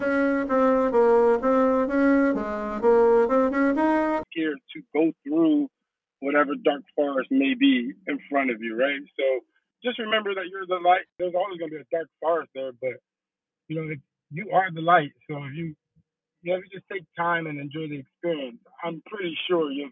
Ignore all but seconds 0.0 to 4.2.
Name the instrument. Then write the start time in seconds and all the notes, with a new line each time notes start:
bassoon
0.00 C#4
0.49 C4
0.91 A#3
1.41 C4
1.87 C#4
2.34 G#3
2.81 A#3
3.27 C4
3.50 C#4
3.75 D#4